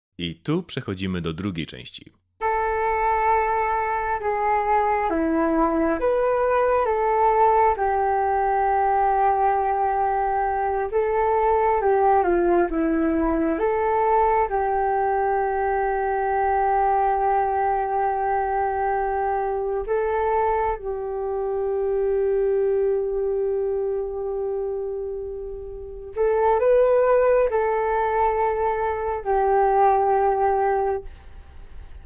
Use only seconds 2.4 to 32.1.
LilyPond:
\new Staff \with { instrumentName = "flute" } { \time 4/4 \tempo 4 = 67 a'2 gis'4 e'4 | b'4 a'4 g'2~ | g'4. a'4 g'8 f'8 e'8~ | e'8 a'4 g'2~ g'8~ |
g'2.~ g'8 a'8~ | a'8 g'2.~ g'8~ | g'2~ g'8 a'8 b'4 | a'2 g'2 | }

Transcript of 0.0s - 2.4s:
I tu przechodzimy do drugiej części